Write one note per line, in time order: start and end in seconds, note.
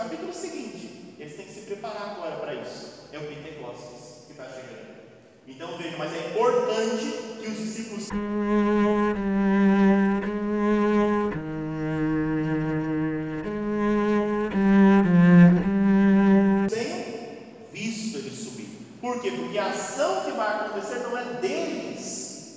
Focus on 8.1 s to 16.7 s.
8.11 9.15 G#3
9.15 10.22 G3
10.24 11.31 G#3
11.34 13.44 D#3
13.44 14.51 G#3
14.53 15.04 G3
15.04 15.57 F3
15.63 16.69 G3